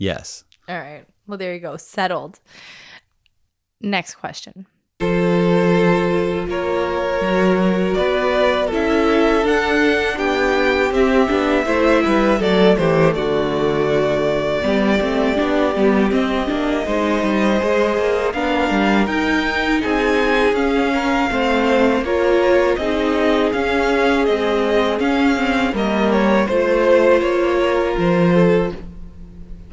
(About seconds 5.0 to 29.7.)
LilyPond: <<
  \new Staff \with { instrumentName = "violin" } { \time 4/4 \tempo 4 = 81 c''2 cis''2 | d''4 e''4 fis''4 g''4 | e''2 d''8 c''8 d''4~ | d''2. dis''4~ |
dis''2 f''4 g''4 | gis''4 f''2 cis''4 | dis''4 f''4 dis''4 f''4 | dis''8 cis''8 c''4 cis''4 c''4 | }
  \new Staff \with { instrumentName = "violin" } { \time 4/4 a'2 ais'2 | b'4 a'2 g'4~ | g'4 c''8 b'8 a'8 g'8 fis'4~ | fis'4 g'2. |
c''2 ais'2 | gis'4. ais'8 c''4 ais'4 | gis'1 | ais'4 c''4. ais'4 a'8 | }
  \new Staff \with { instrumentName = "viola" } { \time 4/4 f'2. fis'4~ | fis'4 e'4 d'2 | c'8 d'8 e'4 a2~ | a4 b8 c'8 d'8 b8 c'8 d'8 |
dis'4 gis'4 d'4 dis'4~ | dis'4 cis'4 c'4 f'4 | dis'4 cis'4 gis4 cis'8 c'8 | ais4 f'2. | }
  \new Staff \with { instrumentName = "cello" } { \time 4/4 f2 ais4 fis4 | b4 cis'4 d'4 b4 | c'8 b8 a8 g8 fis8 e8 d4~ | d4 g8 a8 b8 g8 c'8 ais8 |
gis8 g8 gis8 ais8 b8 g8 dis'4 | c'4 cis'4 a4 ais4 | c'4 cis'4 c'4 cis'4 | g4 a4 ais4 f4 | }
>>